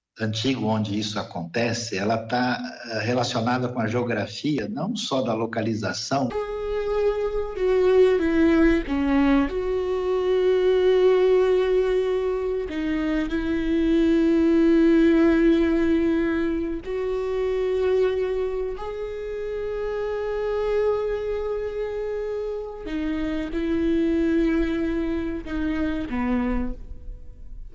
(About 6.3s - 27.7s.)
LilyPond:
\new Staff \with { instrumentName = "viola" } { \time 4/4 \tempo 4 = 94 gis'2 fis'4 e'4 | cis'4 fis'2.~ | fis'2 dis'4 e'4~ | e'1~ |
e'8 fis'2. gis'8~ | gis'1~ | gis'2 dis'4 e'4~ | e'2 dis'4 b4 | }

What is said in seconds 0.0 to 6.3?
antigo onde isso acontece, ela está eh, relacionada com a geografia, não só da localização,